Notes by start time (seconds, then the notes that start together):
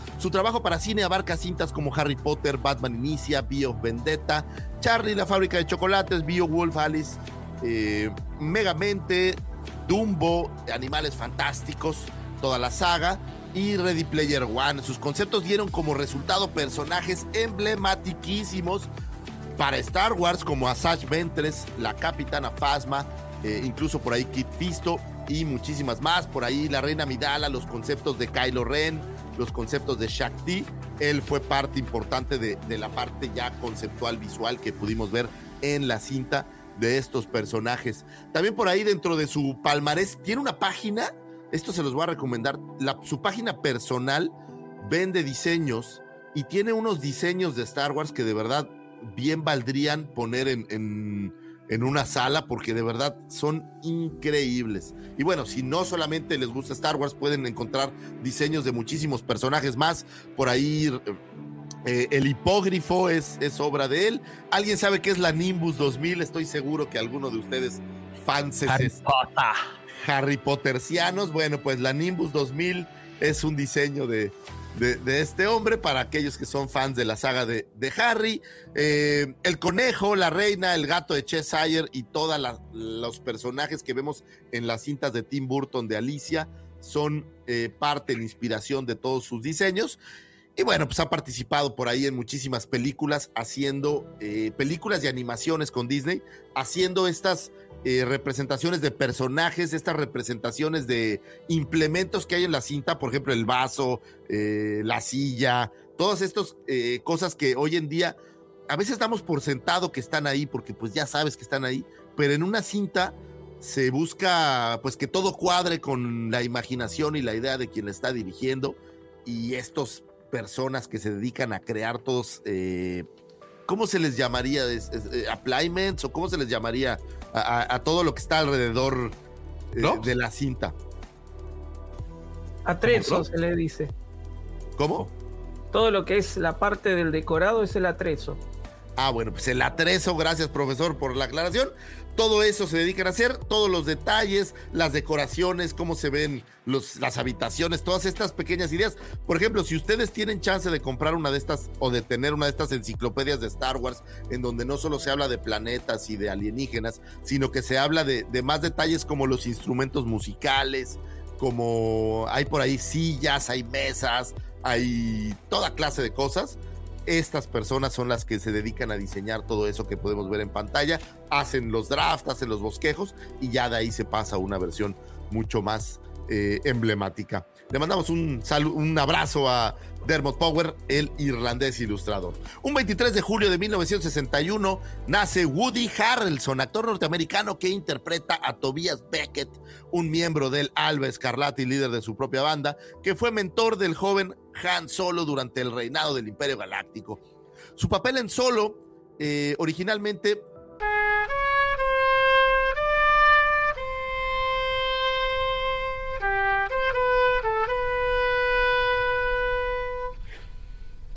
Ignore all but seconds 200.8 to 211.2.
200.80 G#4
201.28 C#5
201.77 C5
202.75 D5
203.76 C5
206.20 G4
206.70 C5
206.93 B4
207.43 A4
207.67 B4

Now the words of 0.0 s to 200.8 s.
Su trabajo para cine abarca cintas como Harry Potter, Batman Inicia, Bio Vendetta, Charlie la fábrica de chocolates, Bio Wolf Alice, eh, Megamente, Dumbo, Animales Fantásticos, toda la saga y Ready Player One. Sus conceptos dieron como resultado personajes emblematiquísimos para Star Wars como Asajj Ventress, la Capitana Phasma, eh, incluso por ahí Kit Fisto y muchísimas más. Por ahí la Reina Midala, los conceptos de Kylo Ren, los conceptos de Shakti. Él fue parte importante de la parte ya conceptual visual que pudimos ver en la cinta de estos personajes. También por ahí dentro de su palmarés tiene una página, esto se los voy a recomendar, la, su página personal vende diseños y tiene unos diseños de Star Wars que de verdad bien valdrían poner en, en, en una sala porque de verdad son increíbles. Y bueno, si no solamente les gusta Star Wars, pueden encontrar diseños de muchísimos personajes más por ahí eh, el hipógrifo es, es, obra de él. ¿Alguien sabe qué es la Nimbus 2000? Estoy seguro que alguno de ustedes fans Harry Potter. Harry Pottercianos. Bueno, pues la Nimbus 2000 es un diseño de, de, este hombre para aquellos que son fans de la saga de, de Harry. Eh, el conejo, la reina, el gato de Cheshire y todos los personajes que vemos en las cintas de Tim Burton de Alicia son eh, parte, la inspiración de todos sus diseños. Y bueno, pues ha participado por ahí en muchísimas películas, haciendo eh, películas y animaciones con Disney, haciendo estas eh, representaciones de personajes, estas representaciones de implementos que hay en la cinta, por ejemplo, el vaso, eh, la silla, todas estas eh, cosas que hoy en día a veces damos por sentado que están ahí, porque pues ya sabes que están ahí, pero en una cinta se busca pues que todo cuadre con la imaginación y la idea de quien está dirigiendo y estos personas que se dedican a crear todos, eh, ¿cómo se les llamaría? ¿Es, es, eh, ¿Appliments o cómo se les llamaría a, a, a todo lo que está alrededor eh, ¿No? de la cinta? Atrezo se le dice. ¿Cómo? Todo lo que es la parte del decorado es el atrezo. Ah, bueno, pues el atrezo, gracias profesor por la aclaración. Todo eso se dedican a hacer, todos los detalles, las decoraciones, cómo se ven los, las habitaciones, todas estas pequeñas ideas. Por ejemplo, si ustedes tienen chance de comprar una de estas o de tener una de estas enciclopedias de Star Wars, en donde no solo se habla de planetas y de alienígenas, sino que se habla de, de más detalles como los instrumentos musicales, como hay por ahí sillas, hay mesas, hay toda clase de cosas estas personas son las que se dedican a diseñar todo eso que podemos ver en pantalla, hacen los drafts, hacen los bosquejos y ya de ahí se pasa a una versión mucho más eh, emblemática. Le mandamos un, un abrazo a Dermot Power, el irlandés ilustrador. Un 23 de julio de 1961 nace Woody Harrelson, actor norteamericano que interpreta a Tobias Beckett, un miembro del Alba Escarlata líder de su propia banda, que fue mentor del joven Han Solo durante el reinado del Imperio Galáctico. Su papel en Solo, eh, originalmente